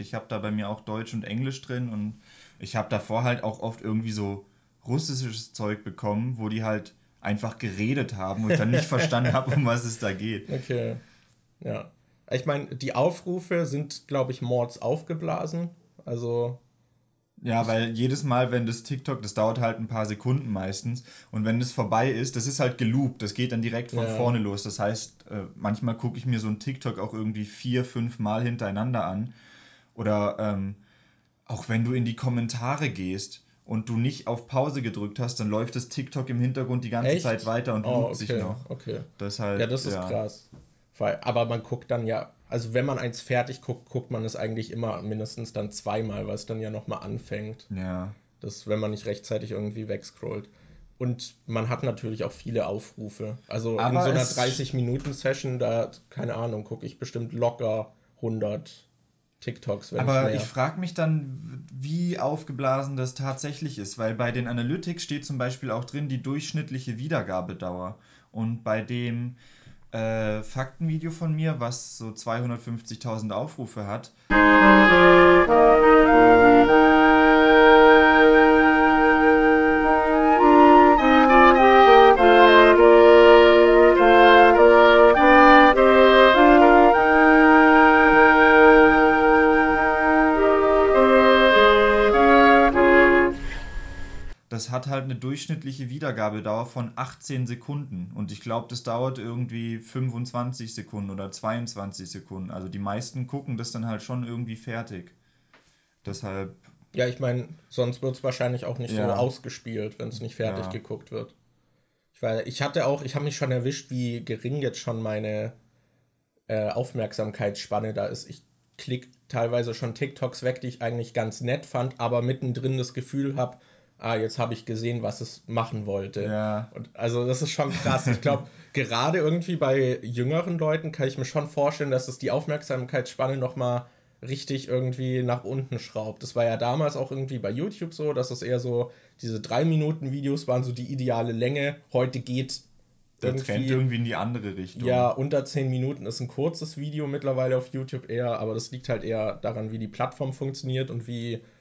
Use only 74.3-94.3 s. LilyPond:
<<
  \new Staff \with { instrumentName = "flute" } { \time 4/4 \tempo 4 = 101 c''4 d''4 dis''4 f''4 | g''1~ | g''4.~ g''16 gis''8 ais''4 gis''8.~ | gis''16 g''4 f''8 dis''8 d''4. dis''16~ |
dis''16 f''4 d''4 g''4 dis''8.~ | dis''16 f''4 g''2~ g''8.~ | g''2. dis''4~ | dis''2 f''4 cis''4 | }
  \new Staff \with { instrumentName = "oboe" } { \time 4/4 gis'2 ais'2~ | ais'1~ | ais'2.~ ais'16 dis''8 d''16~ | d''16 dis''4 c''4 ais'4.~ ais'16~ |
ais'16 c''4 ais'4 d''4 c''8.~ | c''8. ais'2.~ ais'16~ | ais'1 | c''2 cis''4 gis'4 | }
  \new Staff \with { instrumentName = "clarinet" } { \time 4/4 dis'4 f'4 ais8 dis'4 d'8 | dis'1~ | dis'2~ dis'16 f'4 dis'8 f'16~ | f'16 g'4 f'2~ f'8.~ |
f'2~ f'16 d'4 g'8.~ | g'16 f'4 dis'2~ dis'8.~ | dis'2. g'4~ | g'4 gis'2 f'4 | }
  \new Staff \with { instrumentName = "bassoon" } { \time 4/4 gis8 g8 f4 dis4 ais,4 | dis1~ | dis4~ dis16 dis'4 d'4 c'8.~ | c'8. ais8 a4 ais4.~ ais16~ |
ais16 a4 ais4 b4 c'8.~ | c'16 d'4 dis'2 dis8.~ | dis2 dis'2 | c'4 gis4 cis'4 cis4 | }
>>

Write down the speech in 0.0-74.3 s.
Oh. Ich habe da bei mir auch Deutsch und Englisch drin und ich habe davor halt auch oft irgendwie so russisches Zeug bekommen, wo die halt einfach geredet haben und ich dann nicht verstanden habe, um was es da geht. Okay. Ja. Ich meine, die Aufrufe sind, glaube ich, Mords aufgeblasen. Also ja, weil jedes Mal, wenn das TikTok, das dauert halt ein paar Sekunden meistens. Und wenn das vorbei ist, das ist halt geloopt. Das geht dann direkt von ja. vorne los. Das heißt, äh, manchmal gucke ich mir so ein TikTok auch irgendwie vier, fünf Mal hintereinander an. Oder ähm, auch wenn du in die Kommentare gehst und du nicht auf Pause gedrückt hast, dann läuft das TikTok im Hintergrund die ganze Echt? Zeit weiter und oh, okay. sich noch. Okay. Das halt, ja, das ist ja. krass. Aber man guckt dann ja also wenn man eins fertig guckt, guckt man es eigentlich immer mindestens dann zweimal, weil es dann ja nochmal anfängt. Ja. Das, wenn man nicht rechtzeitig irgendwie wegscrollt. Und man hat natürlich auch viele Aufrufe. Also Aber in so einer 30-Minuten-Session, da, keine Ahnung, gucke ich bestimmt locker 100 TikToks. Wenn Aber ich, ich frage mich dann, wie aufgeblasen das tatsächlich ist, weil bei den Analytics steht zum Beispiel auch drin die durchschnittliche Wiedergabedauer. Und bei dem äh, Faktenvideo von mir, was so 250.000 Aufrufe hat,